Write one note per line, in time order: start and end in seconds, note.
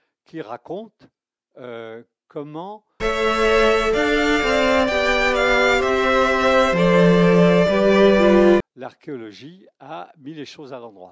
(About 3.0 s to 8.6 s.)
3.00 3.93 A3
3.00 4.88 A4
3.00 3.92 C#5
3.00 3.93 E5
3.92 4.42 D4
3.92 5.78 D5
3.92 4.87 F5
4.43 4.88 C4
4.87 5.82 B3
4.87 6.74 G4
4.87 5.34 G5
5.35 5.81 F5
5.78 6.72 C4
5.78 7.66 C5
5.78 6.75 E5
6.72 7.65 F3
6.72 7.68 A4
6.72 8.60 D5
7.68 8.60 G3
7.68 8.16 G4
7.68 8.60 B4
8.18 8.60 F4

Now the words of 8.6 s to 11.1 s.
l'archéologie a mis les choses à l'endroit.